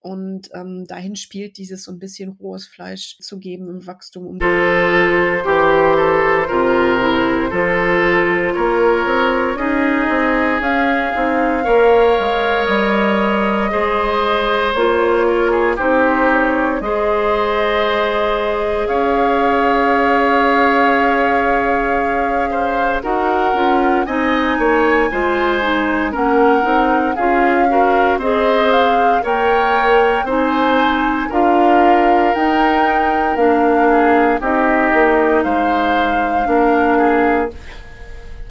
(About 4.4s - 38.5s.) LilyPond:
<<
  \new Staff \with { instrumentName = "flute" } { \time 4/4 \tempo 4 = 58 c''1 | cis''4 dis''4 f''2 | dis''2 cis''4 c''8 cis''8 | dis''2 f''2~ |
f''2 fis''4 gis''4~ | gis''4 fis''4 f''4 dis''8 f''8 | g''4 gis''4 f''4 g''4 | f''4 dis''4 f''2 | }
  \new Staff \with { instrumentName = "oboe" } { \time 4/4 a'4 g'8 a'8 ais'4 a'4 | ais'4 gis'2 cis''4~ | cis''4 c''4. ais'16 gis'16 g'4 | c''2 cis''2~ |
cis''4. c''8 ais'4 dis''8 cis''8 | c''4 ais'4 gis'8 ais'8 c''4 | cis''4 c''4 ais'2~ | ais'8 gis'8 g'4 c''4 ais'8 gis'8 | }
  \new Staff \with { instrumentName = "clarinet" } { \time 4/4 f'4 g'4 f'8 e'8 f'4~ | f'4 dis'4 cis'8 dis'8 ais'4~ | ais'4 gis'4 f'4 dis'4 | gis'1~ |
gis'2 fis'8 f'8 dis'4 | f'8 dis'8 cis'8 dis'8 f'8 fis'8 gis'4 | ais'4 dis'4 f'4 dis'4 | d'4 dis'2 d'4 | }
  \new Staff \with { instrumentName = "bassoon" } { \time 4/4 f4 e4 c4 f4 | ais8 c'8 cis'8 c'8 cis'8 c'8 ais8 gis8 | g4 gis4 ais4 c'4 | gis2 cis'2~ |
cis'2 dis'8 cis'8 c'8 ais8 | gis4 ais8 c'8 cis'4 c'4 | ais4 c'4 d'4 dis'4 | ais4 c'8 ais8 gis4 ais4 | }
>>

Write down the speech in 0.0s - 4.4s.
Und ähm, dahin spielt dieses so ein bisschen rohes Fleisch zu geben im Wachstum, um